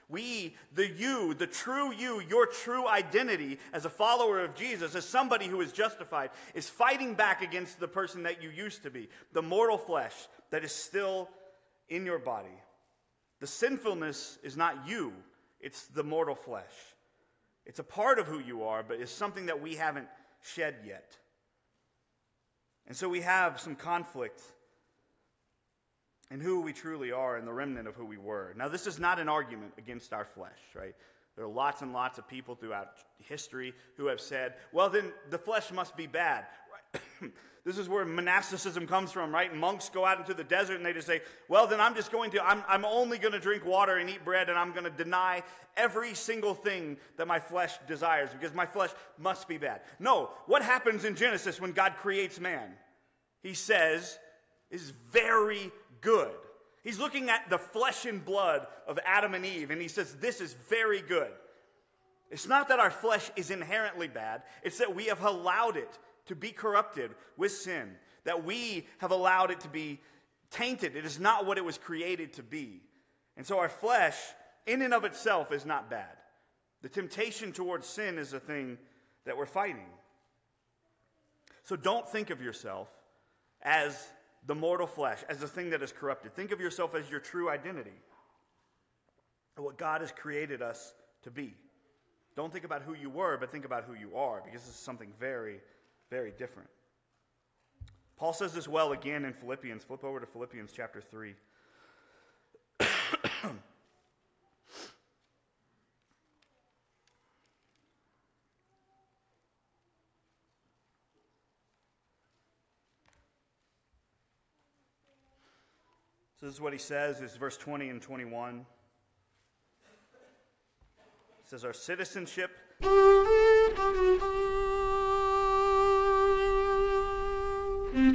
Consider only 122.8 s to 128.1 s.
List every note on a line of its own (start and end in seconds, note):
122.83 123.25 G4
123.25 123.72 A4
123.76 123.94 G4
123.94 124.18 F#4
124.20 127.92 G4
127.92 128.14 C4